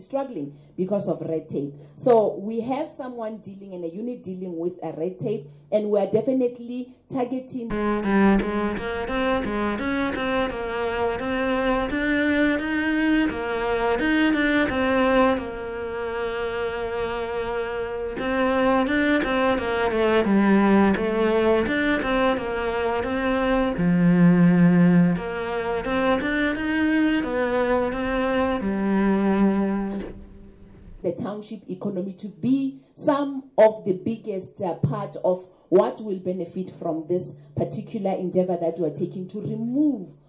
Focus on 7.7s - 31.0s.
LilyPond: \new Staff \with { instrumentName = "cello" } { \time 4/4 \tempo 4 = 86 gis8 g8 gis8 ais8 c'8 gis8 cis'8 c'8 | ais4 c'4 d'4 dis'4 | ais4 dis'8 d'8 c'4 ais4~ | ais2. c'4 |
d'8 c'8 ais8 a8 g4 a4 | d'8 c'8 ais4 c'4 f4~ | f4 ais4 c'8 d'8 dis'4 | b4 c'4 g2 | }